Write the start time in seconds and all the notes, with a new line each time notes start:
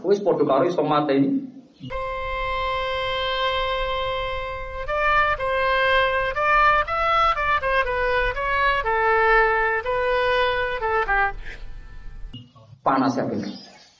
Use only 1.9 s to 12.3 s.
1.90 C5
4.87 D5
5.38 C5
6.34 D5
6.87 E5
7.35 D5
7.61 C5
7.84 B4
8.34 C#5
8.84 A4
9.84 B4
10.80 A4
11.06 G4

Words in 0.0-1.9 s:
Wis padha karo iso mateni